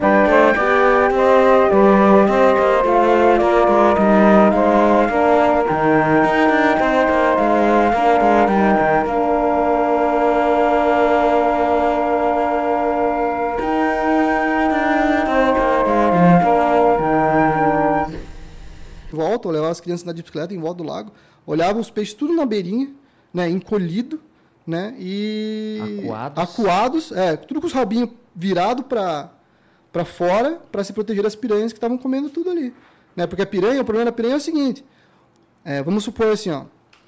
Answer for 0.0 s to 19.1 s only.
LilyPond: <<
  \new Staff \with { instrumentName = "flute" } { \time 4/4 \tempo 4 = 106 g''2 dis''4 d''4 | dis''4 f''4 d''4 dis''4 | f''2 g''2~ | g''4 f''2 g''4 |
f''1~ | f''1 | g''1 | f''2 g''2 | }
  \new Staff \with { instrumentName = "saxophone" } { \time 4/4 b'8 c''8 d''4 c''4 b'4 | c''2 ais'2 | c''4 ais'2. | c''2 ais'2~ |
ais'1~ | ais'1~ | ais'2. c''4~ | c''4 ais'2. | }
  \new Staff \with { instrumentName = "horn" } { \time 4/4 d'4 g'2.~ | g'4 f'2 dis'4~ | dis'4 d'4 dis'2~ | dis'2 d'4 dis'4 |
d'1~ | d'1 | dis'1~ | dis'4 d'4 dis'4 d'4 | }
  \new Staff \with { instrumentName = "cello" } { \time 4/4 g8 a8 b4 c'4 g4 | c'8 ais8 a4 ais8 gis8 g4 | gis4 ais4 dis4 dis'8 d'8 | c'8 ais8 gis4 ais8 gis8 g8 dis8 |
ais1~ | ais1 | dis'2 d'4 c'8 ais8 | gis8 f8 ais4 dis2 | }
>>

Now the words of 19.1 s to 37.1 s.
volta, levava as crianças na bicicleta em volta do lago, olhava os peixes tudo na beirinha, né, encolhido, né, e Acuados. acuados, é, tudo com os rabinhos virados para para fora, para se proteger das piranhas que estavam comendo tudo ali, né? Porque a piranha, o problema da piranha é o seguinte, é, vamos supor assim, ó,